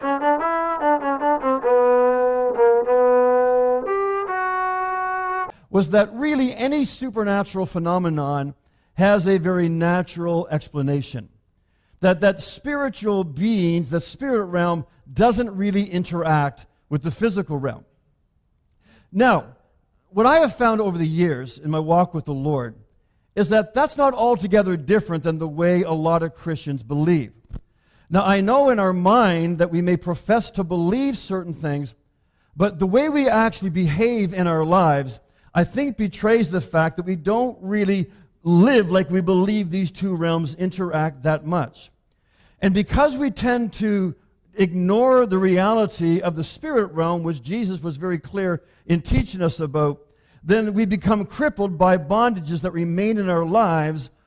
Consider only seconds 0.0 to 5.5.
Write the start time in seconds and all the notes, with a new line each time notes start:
0.01 C#4
0.20 D4
0.39 E4
0.80 D4
1.00 C#4
1.20 D4
1.41 C4
1.63 B3
2.55 A#3
2.84 B3
3.86 G4
4.27 F#4